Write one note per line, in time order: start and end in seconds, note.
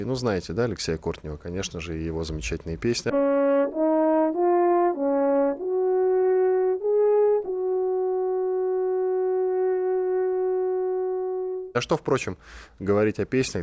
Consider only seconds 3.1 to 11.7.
3.10 3.70 C#4
3.71 4.33 D#4
4.33 4.94 F4
4.94 5.56 C#4
5.59 6.80 F#4
6.80 7.42 G#4
7.44 11.75 F#4